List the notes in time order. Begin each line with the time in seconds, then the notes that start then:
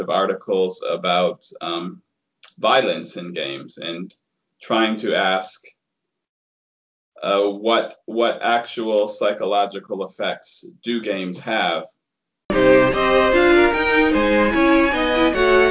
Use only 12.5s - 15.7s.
12.50 C3 D#4 G4 C5
12.93 C4 G4 C5 D#5
13.32 D4 F4 F5
13.54 A#4
13.72 D#4 G5
14.12 G#3 C5 G#5
14.50 C#4 E4 C#5
14.92 B3 D#4 D#5
15.15 E4
15.33 A3 F#4 C#5 F#5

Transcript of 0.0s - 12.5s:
of articles about um, violence in games and trying to ask uh, what what actual psychological effects do games have.